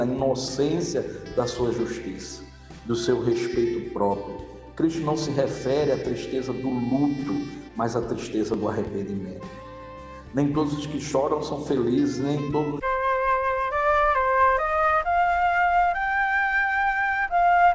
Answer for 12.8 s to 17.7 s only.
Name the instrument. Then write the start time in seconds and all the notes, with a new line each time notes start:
flute
12.81 C5
13.71 D5
14.14 C5
14.58 D#5
15.04 F5
15.94 G5
17.29 F5